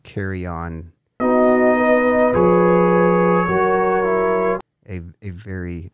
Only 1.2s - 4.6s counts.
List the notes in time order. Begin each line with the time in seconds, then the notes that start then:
1.20 B3 D#4 F#4 D#5
1.76 B4
2.33 F3 G#4 C#5
3.47 F#3 F#4 A#4
4.03 E4